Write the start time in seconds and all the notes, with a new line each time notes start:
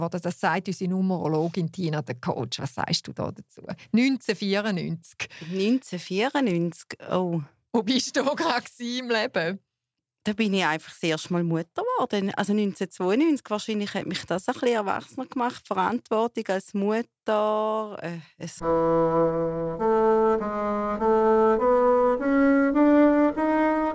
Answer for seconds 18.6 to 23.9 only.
18.61 E3
19.78 A3
20.39 G#3
20.98 A3
21.58 B3
22.18 C#4
22.73 D4
23.36 D#4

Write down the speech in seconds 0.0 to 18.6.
geworden, das sagt unsere Numerologin Tina, der Coach. Was sagst du da dazu? 1994. 1994, oh. Wo bist du gerade im Leben? Da bin ich einfach das erste Mal Mutter geworden. Also 1992 wahrscheinlich hat mich das ein bisschen erwachsener gemacht, Verantwortung als Mutter, äh, ein